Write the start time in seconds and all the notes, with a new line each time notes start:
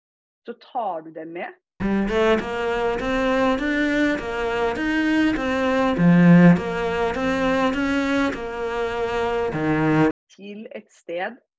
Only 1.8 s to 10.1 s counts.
1.80 G3
2.09 A3
2.39 A#3
2.99 C4
3.58 D4
4.18 A#3
4.75 D#4
5.36 C4
5.97 F3
6.57 A#3
7.14 C4
7.73 C#4
8.33 A#3
9.53 D#3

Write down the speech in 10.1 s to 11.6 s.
til et sted